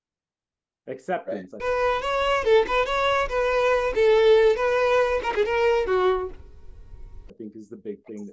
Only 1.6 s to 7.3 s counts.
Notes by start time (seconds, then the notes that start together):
1.60 B4
2.01 C#5
2.44 A4
2.67 B4
2.85 C#5
3.29 B4
3.95 A4
4.56 B4
5.23 A#4
5.35 G#4
5.45 A#4
5.86 F#4